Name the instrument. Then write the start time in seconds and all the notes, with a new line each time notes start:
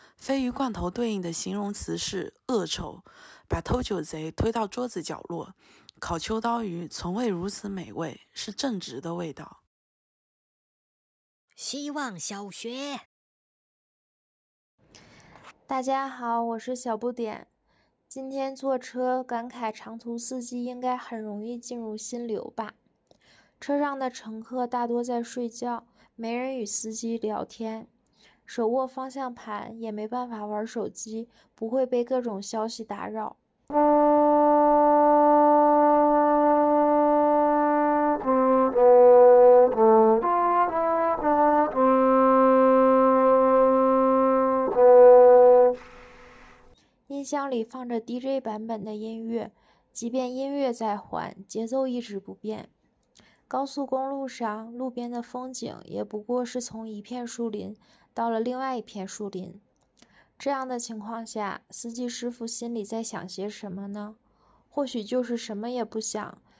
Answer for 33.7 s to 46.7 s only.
trombone
33.70 D4
38.23 C4
38.71 B3
39.73 A3
40.21 F4
40.68 E4
41.20 D4
41.71 C4
44.74 B3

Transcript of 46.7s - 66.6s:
音箱里放着 DJ 版本的音乐，即便音乐在换，节奏一直不变。高速公路上，路边的风景也不过是从一片树林到了另外一片树林。这样的情况下，司机师傅心里在想些什么呢？或许就是什么也不想，